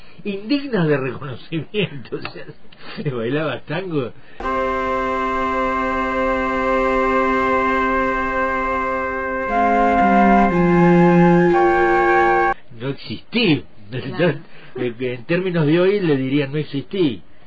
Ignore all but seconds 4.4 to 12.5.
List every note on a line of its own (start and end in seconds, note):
4.40 9.47 C4
4.40 9.50 G4
4.40 11.53 C5
4.40 9.48 E5
9.47 9.98 G#3
9.47 10.51 C4
9.47 10.50 F5
10.00 10.49 G3
10.49 11.51 F3
10.49 12.53 F4
10.49 11.52 G#5
11.51 12.53 A#3
11.51 12.53 C#5
11.51 12.53 G5